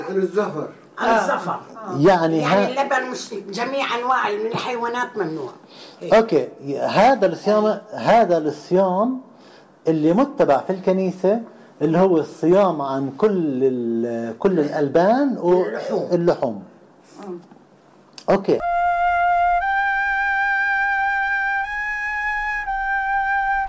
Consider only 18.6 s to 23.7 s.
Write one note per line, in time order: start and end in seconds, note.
18.60 19.60 F5
19.60 21.63 G5
21.63 22.64 G#5
22.65 23.67 G5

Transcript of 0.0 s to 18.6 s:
عن الزفر. عن آه. الزفر. آه. يعني يعني اللبن مش جميع أنواع من الحيوانات ممنوع. هيك. okay. هذا الصيام هذا الصيام اللي متبع في الكنيسة اللي هو الصيام عن كل كل الألبان واللحوم okay